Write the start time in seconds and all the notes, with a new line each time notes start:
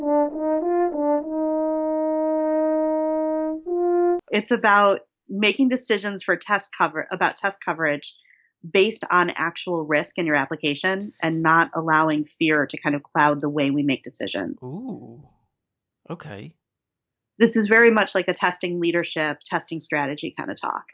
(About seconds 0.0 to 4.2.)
0.00 D4
0.32 D#4
0.61 F4
0.92 D4
1.21 D#4
3.65 F4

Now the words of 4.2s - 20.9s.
It's about making decisions for test cover about test coverage based on actual risk in your application and not allowing fear to kind of cloud the way we make decisions. Ooh. Okay. This is very much like a testing leadership, testing strategy kind of talk.